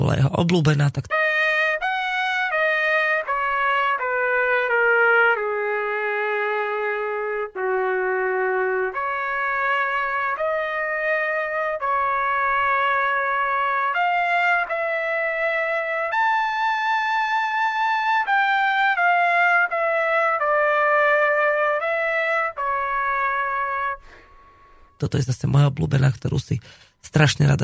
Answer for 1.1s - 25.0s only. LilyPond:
\new Staff \with { instrumentName = "trumpet" } { \time 4/4 \tempo 4 = 84 dis''4 fis''4 dis''4 cis''4 | b'4 ais'4 gis'2~ | gis'4 fis'2 cis''4~ | cis''4 dis''2 cis''4~ |
cis''2 f''4 e''4~ | e''4 a''2. | g''4 f''4 e''4 d''4~ | d''4 e''4 cis''2 | }